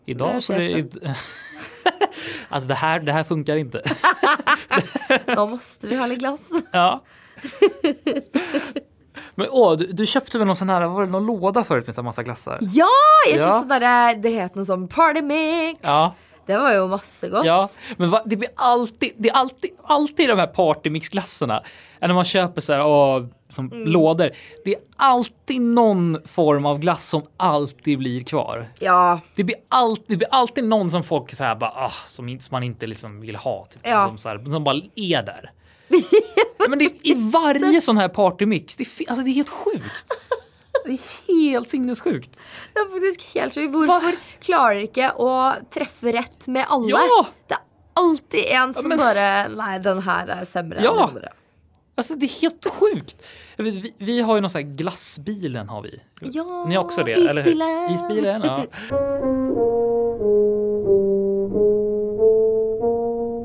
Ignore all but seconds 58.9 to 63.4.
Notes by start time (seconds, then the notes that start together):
58.90 C#4
59.21 C4
59.56 A#3
60.18 G#3
60.84 G3
61.53 G#3
62.17 A3
62.80 A#3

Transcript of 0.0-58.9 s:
Idag får det, chefen. Alltså det här, det här funkar inte. Då måste vi ha lite glass. Ja. Men åh, du, du köpte väl någon sån här, var det, någon låda förut med en massa glassar? Ja, jag Ja. köpte sån där, det heter något som party mix. Ja, Det var ju massegott. ja. Men va, det blir alltid, det är alltid, alltid de här partymixglassarna. När man köper så här, åh, som Mm. lådor. Det är alltid någon form av glass som alltid blir kvar. Ja, Det blir, all, det blir alltid någon som folk så här bara, ah, som, som man inte liksom vill ha. Typ, Ja. som, så här, som bara är där. Men det i varje sån här partymix. Det alltså, det är helt sjukt. Det är helt sinnessjukt. det är faktiskt helt sjukt. Varför klarar ikke å treffe med alla? Ja! Det är alltid en som men- bara, nej den här är sämre Ja. än den andra. Alltså det är helt sjukt. Vi, vi har ju någon sån här glassbilen har vi. Ja, Ni har också det? Eller isbilen. hur? Isbilen. Ja.